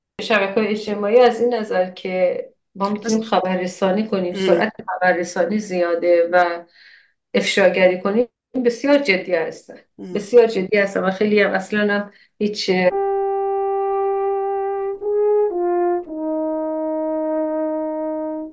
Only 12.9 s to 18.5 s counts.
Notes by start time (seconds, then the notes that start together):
12.90 G4
15.01 G#4
15.50 F4
16.06 D#4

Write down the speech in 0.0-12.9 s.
شبکه های اجتماعی از این نظر که ما می‌تونیم خبررسانی کنیم سرعت خبررسانی زیاده و افشاگری کنیم بسیار جدی هستن. بسیار جدی هستن و خیلی هم اصلا هم هیچ